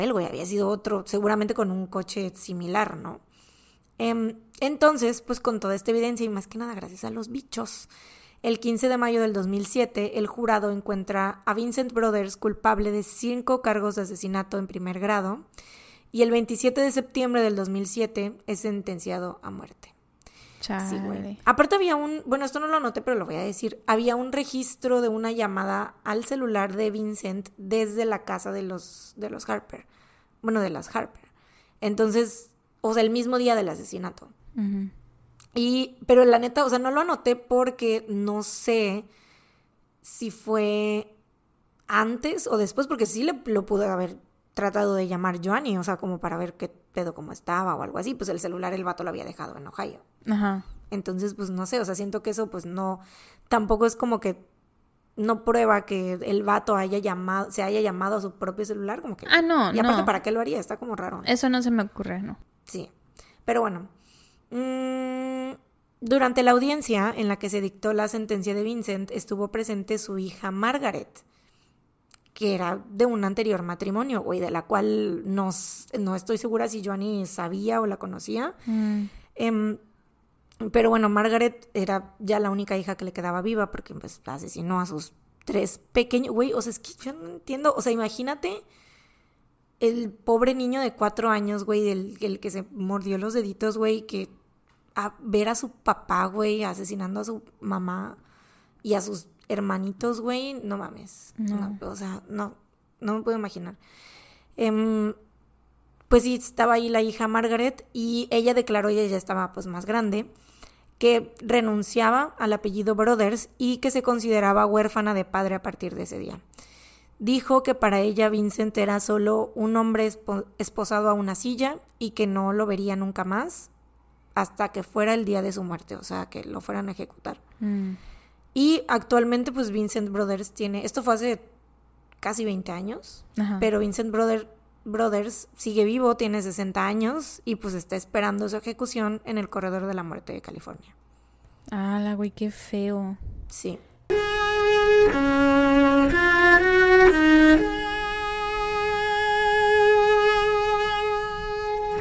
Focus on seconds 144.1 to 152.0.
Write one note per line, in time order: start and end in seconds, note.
144.10 145.08 G#4
145.11 146.10 C#4
146.11 146.59 F4
146.59 147.09 F#4
147.09 147.57 D#4
147.57 152.00 G#4